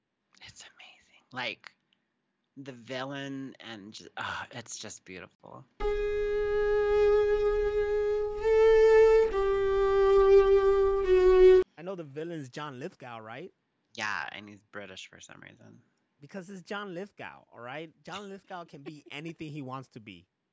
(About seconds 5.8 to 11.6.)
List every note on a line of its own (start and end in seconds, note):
5.80 8.42 G#4
8.42 9.29 A4
9.32 11.04 G4
11.04 11.62 F#4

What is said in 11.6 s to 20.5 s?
I know the villain's John Lithgow, right? Yeah, and he's British for some reason. Because it's John Lithgow, all right? John Lithgow can be anything he wants to be.